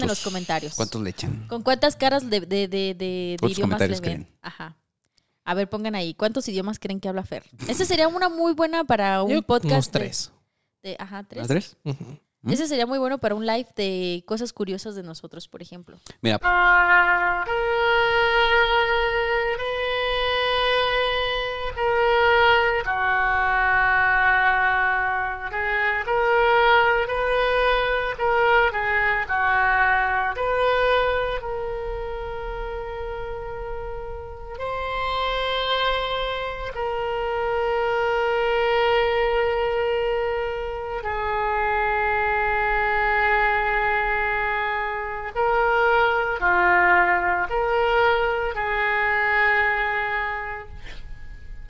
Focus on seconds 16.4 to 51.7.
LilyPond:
\new Staff \with { instrumentName = "oboe" } { \time 4/4 \tempo 4 = 56 f'4 ais'2 b'4~ | b'4 ais'4 fis'2~ | fis'8 gis'8 ais'4 b'4 ais'8 gis'8 | fis'4 b'4 ais'2~ |
ais'4 c''2 ais'4~ | ais'2. gis'4~ | gis'2. ais'4 | f'4 ais'4 gis'2 | }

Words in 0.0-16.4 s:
¿Cuántos- los comentarios. ¿Cuántos le echan? ¿Con cuántas caras de, de, de, de- de ¿Cuántos idiomas le ven? creen? Ajá. A ver, pongan ahí. ¿Cuántos idiomas creen que habla Fer? Ese sería una muy buena para un Yo, podcast. Unos de- tres. de- ajá, tres. ¿Más tres? ¿Mm? Ese sería muy bueno para un live de cosas curiosas de nosotros, por ejemplo. Mira,